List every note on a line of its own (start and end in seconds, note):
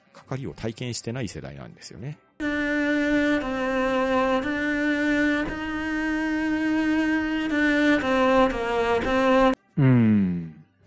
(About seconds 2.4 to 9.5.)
2.40 3.41 D4
3.41 4.42 C4
4.42 5.44 D4
5.48 7.50 D#4
7.50 8.01 D4
8.01 8.50 C4
8.50 9.01 A#3
9.04 9.54 C4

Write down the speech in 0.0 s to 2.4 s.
係を体験してない世代なんですよね。